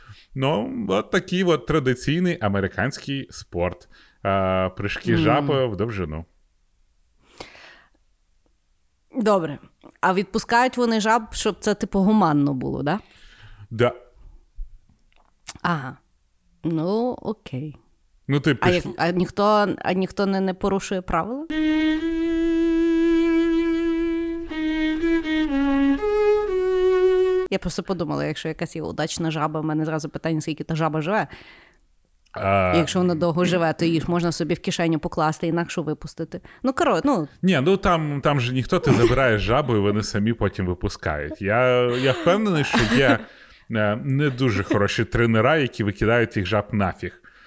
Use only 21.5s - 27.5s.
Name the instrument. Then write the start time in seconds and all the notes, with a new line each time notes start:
viola
21.50 D#4
21.99 E4
24.50 D#4
25.00 E4
25.23 D#4
25.47 C#4
25.97 G#4
26.47 F#4